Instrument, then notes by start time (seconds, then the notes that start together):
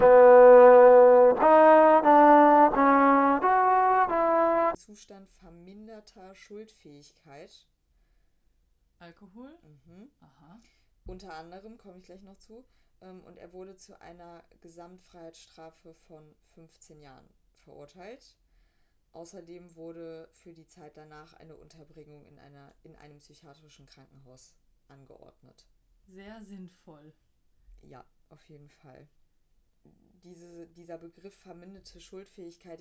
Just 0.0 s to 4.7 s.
trombone
0.00 B3
1.41 D#4
2.03 D4
2.74 C#4
3.41 F#4
4.08 E4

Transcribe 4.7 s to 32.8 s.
Zustand verminderter Schuldfähigkeit Alkohol? Mhm. Aha. Unter anderem komme ich gleich noch zu. Ähm, und er wurde zu einer Gesamtfreiheitsstrafe von 15 Jahren verurteilt. Außerdem wurde für die Zeit danach eine Unterbringung in, einer, in einem psychiatrischen Krankenhaus angeordnet. Sehr sinnvoll. Ja, auf jeden Fall. Diese, dieser Begriff verminderte Schuldfähigkeit,